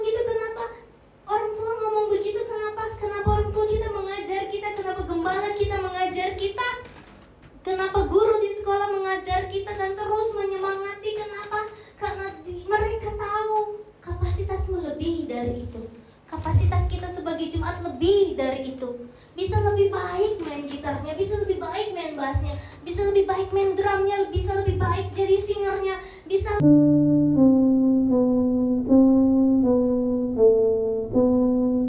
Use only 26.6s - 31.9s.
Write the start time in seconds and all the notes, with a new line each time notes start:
26.60 D4
27.35 C4
28.09 B3
28.88 C4
29.63 B3
30.36 A3
31.13 B3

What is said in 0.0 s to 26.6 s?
gitu kenapa? Orang tua ngomong begitu kenapa? Kenapa orang tua kita mengajar kita? Kenapa gembala kita mengajar kita? Kenapa guru di sekolah mengajar kita dan terus menyemangati? Kenapa? Karena mereka tahu kapasitasmu lebih dari itu. Kapasitas kita sebagai jemaat lebih dari itu. Bisa lebih baik main gitarnya, bisa lebih baik main bassnya, bisa lebih baik main drumnya, bisa lebih baik jadi singernya, bisa